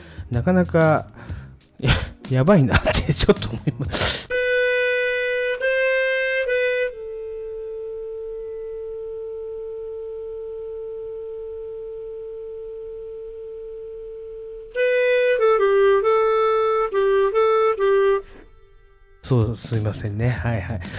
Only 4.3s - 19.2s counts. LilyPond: \new Staff \with { instrumentName = "clarinet" } { \time 4/4 \tempo 4 = 138 b'2. c''4~ | c''4 b'4 a'2~ | a'1~ | a'1~ |
a'1~ | a'1 | b'4. a'8 g'4 a'4~ | a'4 g'4 a'4 g'4 | }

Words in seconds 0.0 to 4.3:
なかなか、やばいなってちょっと思います。